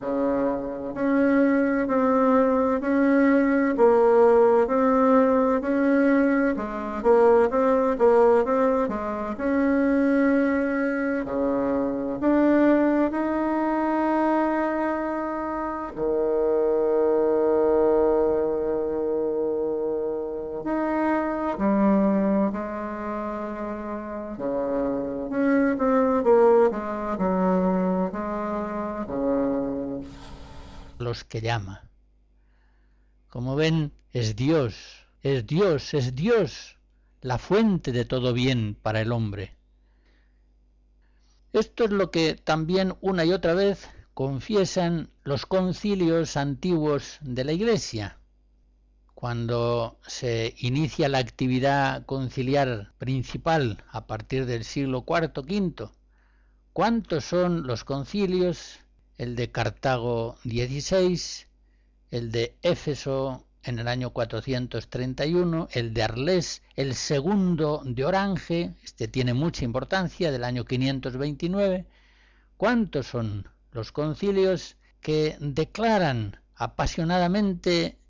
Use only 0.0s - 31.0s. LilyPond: \new Staff \with { instrumentName = "bassoon" } { \time 4/4 \tempo 4 = 64 cis4 cis'4 c'4 cis'4 | ais4 c'4 cis'4 gis8 ais8 | c'8 ais8 c'8 gis8 cis'2 | cis4 d'4 dis'2~ |
dis'4 dis2.~ | dis2 dis'4 g4 | gis2 cis4 cis'8 c'8 | ais8 gis8 fis4 gis4 cis4 | }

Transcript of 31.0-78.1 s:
los que llama. Como ven, es Dios, es Dios, es Dios, la fuente de todo bien para el hombre. Esto es lo que también una y otra vez confiesan los concilios antiguos de la Iglesia. Cuando se inicia la actividad conciliar principal a partir del siglo IV V, ¿cuántos son los concilios? El de Cartago XVI, el de Éfeso en el año 431, el de Arles, el segundo de Orange, este tiene mucha importancia, del año 529. ¿Cuántos son los concilios que declaran apasionadamente